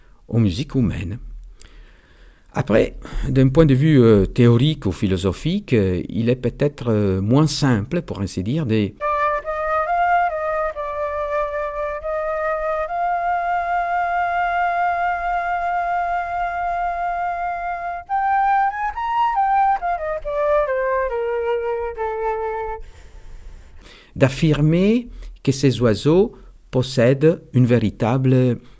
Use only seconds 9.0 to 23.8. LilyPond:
\new Staff \with { instrumentName = "flute" } { \time 4/4 \tempo 4 = 139 d''4 dis''4 f''4 dis''4 | d''2. dis''4~ | dis''4 f''2.~ | f''1~ |
f''1~ | f''4 g''4. gis''8 ais''4 | g''4 f''8 dis''8 d''4 c''4 | ais'2 a'2 | }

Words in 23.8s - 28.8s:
d'affirmer que ces oiseaux possèdent une véritable